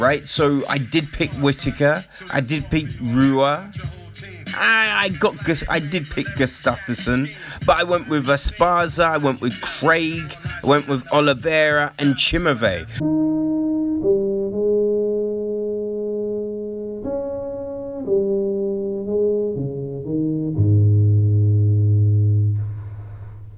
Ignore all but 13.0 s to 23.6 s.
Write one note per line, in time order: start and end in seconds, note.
13.00 14.01 D#4
14.02 14.51 G3
14.51 17.03 G#3
17.03 18.04 C#4
18.06 19.06 G3
19.06 19.55 G#3
19.55 20.04 C#3
20.04 20.55 D#3
20.56 22.57 G#2